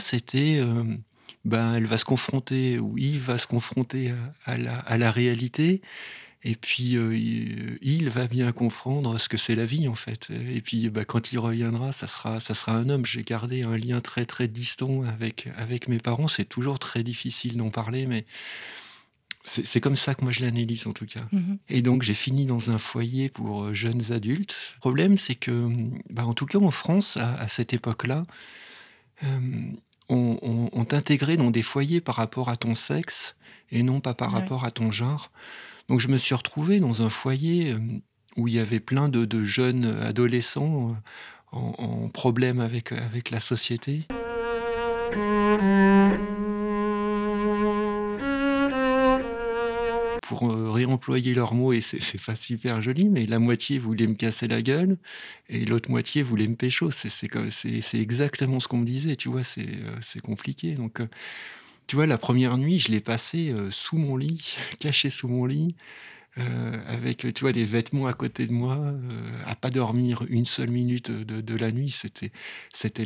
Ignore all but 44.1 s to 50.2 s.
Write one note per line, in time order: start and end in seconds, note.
44.10 45.12 A#3
45.14 45.59 G#3
45.59 46.10 G3
46.16 48.19 G#3
48.20 48.70 C#4
48.70 49.20 C4
49.20 50.19 A#3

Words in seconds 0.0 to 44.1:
c'était... Euh, ben, elle va se confronter, ou il va se confronter à, la, à la réalité, et puis, euh, il va bien comprendre ce que c'est la vie, en fait. Et puis, bah, quand il reviendra, ça sera, ça sera un homme. J'ai gardé un lien très, très distant avec, avec mes parents. C'est toujours très difficile d'en parler, mais c'est comme ça que moi je l'analyse, en tout cas. Mm-hmm. Et donc, j'ai fini dans un foyer pour euh, jeunes adultes. Le problème, c'est que, bah, en tout cas, en France, à, cette époque-là, euh, on, on, t'intégrait dans des foyers par rapport à ton sexe et non pas par rapport à ton genre. Donc je me suis retrouvé dans un foyer euh, où il y avait plein de, jeunes adolescents euh, en, problème avec, avec la société.